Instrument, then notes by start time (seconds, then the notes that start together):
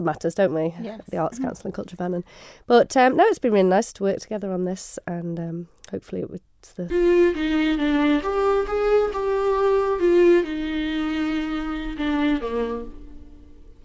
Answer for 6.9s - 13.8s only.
viola
6.90 F4
7.34 D#4
7.78 D4
8.22 G4
8.67 G#4
9.13 G4
9.99 F4
10.43 D#4
11.97 D4
12.40 A#3